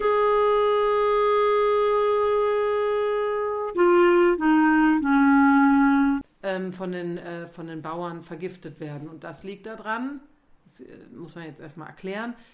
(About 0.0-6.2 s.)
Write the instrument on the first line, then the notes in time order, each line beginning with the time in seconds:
clarinet
0.00 G#4
3.75 F4
4.37 D#4
5.00 C#4